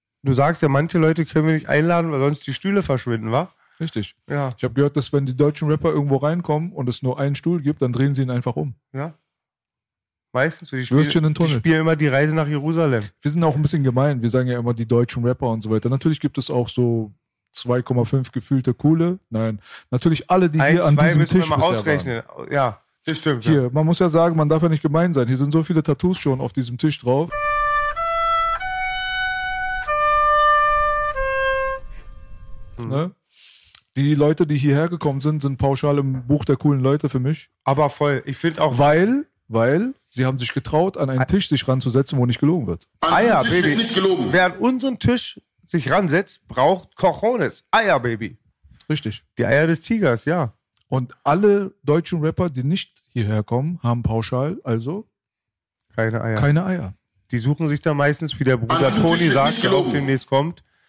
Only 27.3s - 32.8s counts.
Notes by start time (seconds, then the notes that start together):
27.30 D5
27.95 E5
28.59 F#5
29.86 D5
31.14 C5